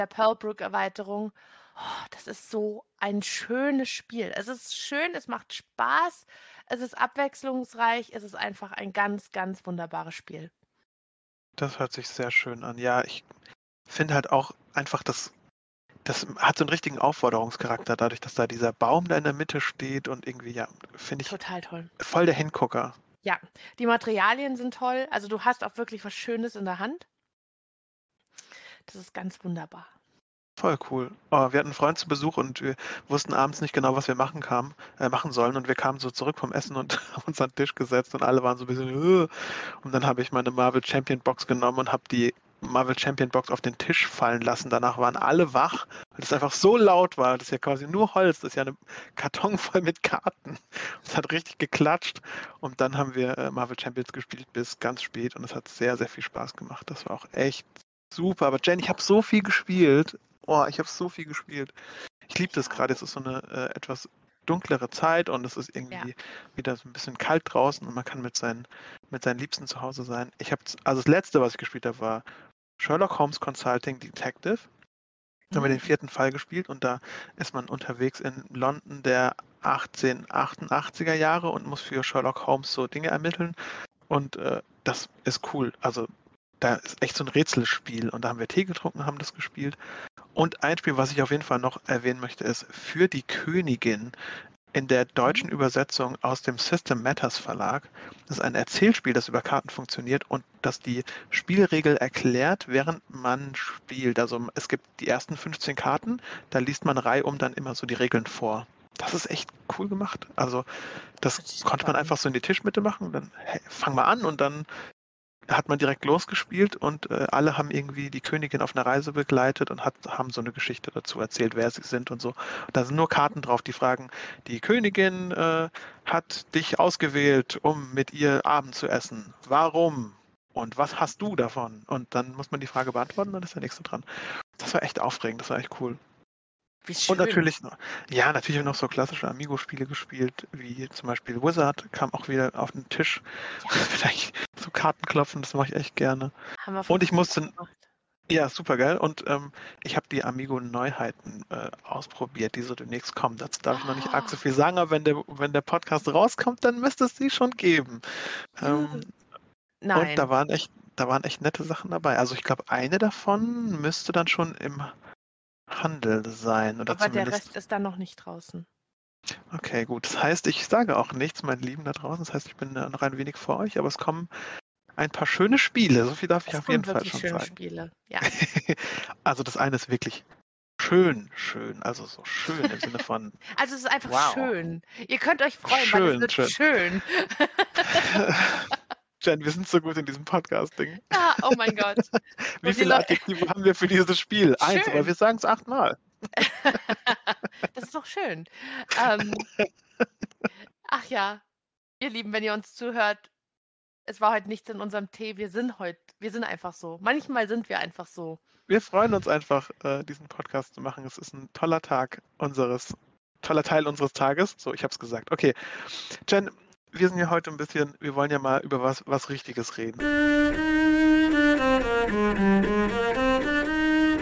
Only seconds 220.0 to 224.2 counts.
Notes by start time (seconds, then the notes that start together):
220.00 D4
220.55 D#4
221.31 D4
221.58 C4
221.81 A#3
222.10 G#3
222.36 G3
222.65 G#3
222.89 A#3
223.15 C4
223.44 D4
223.65 D#4